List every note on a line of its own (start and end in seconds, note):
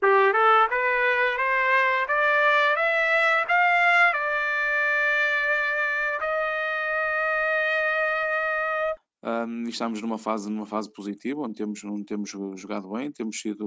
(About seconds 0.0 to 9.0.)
0.02 0.33 G4
0.33 0.67 A4
0.70 1.37 B4
1.37 2.06 C5
2.08 2.76 D5
2.76 3.45 E5
3.48 4.13 F5
4.13 6.19 D5
6.20 8.96 D#5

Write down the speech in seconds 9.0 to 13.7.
Um, estamos numa fase, numa fase positiva, onde temos, onde temos jogado bem, temos sido